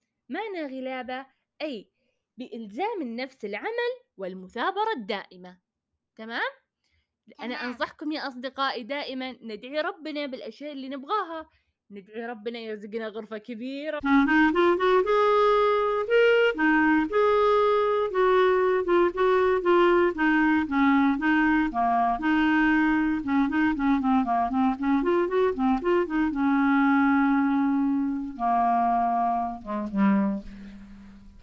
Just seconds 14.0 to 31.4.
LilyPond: \new Staff \with { instrumentName = "clarinet" } { \time 4/4 \tempo 4 = 117 cis'8 dis'8 f'8 fis'8 gis'2 | ais'4 dis'4 gis'2 | fis'4. f'8 fis'4 f'4 | dis'4 cis'4 dis'4 ais4 |
dis'2 cis'8 dis'8 cis'8 c'8 | ais8 c'8 cis'8 f'8 fis'8 c'8 f'8 dis'8 | cis'1 | ais2~ ais8 gis8 g4 | }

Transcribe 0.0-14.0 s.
معنى غلابة أي بإلزام النفس العمل والمثابرة الدائمة تمام؟ أنا. أنصحكم يا أصدقائي دائما ندعي ربنا بالأشياء اللي نبغاها ندعي ربنا يرزقنا غرفة كبيرة